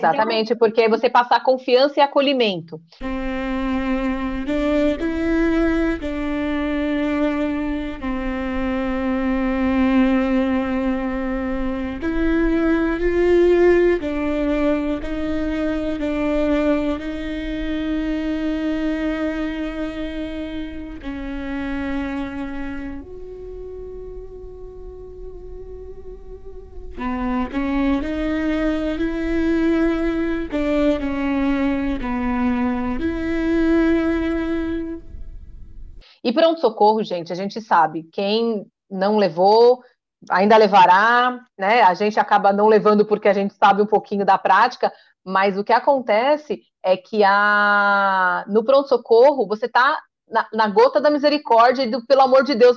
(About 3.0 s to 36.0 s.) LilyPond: \new Staff \with { instrumentName = "viola" } { \time 4/4 \tempo 4 = 60 c'4. d'8 e'4 d'4~ | d'4 c'2.~ | c'4 e'4 f'4 d'4 | dis'4 d'4 dis'2~ |
dis'2 cis'2 | fis'1 | b8 cis'8 dis'4 e'4. d'8 | cis'4 b4 e'2 | }